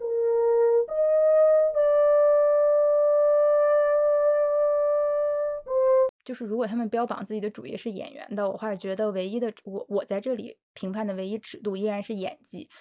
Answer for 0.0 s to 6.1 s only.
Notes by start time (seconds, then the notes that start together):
0.00 A#4
0.88 D#5
1.74 D5
5.66 C5